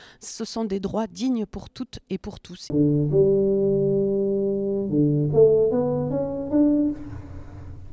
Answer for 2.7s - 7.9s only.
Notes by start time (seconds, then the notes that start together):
2.70 D3
3.11 G3
4.89 D3
5.33 A3
5.71 B3
6.10 C#4
6.50 D4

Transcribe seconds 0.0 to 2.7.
ce sont des droits dignes pour toutes et pour tous.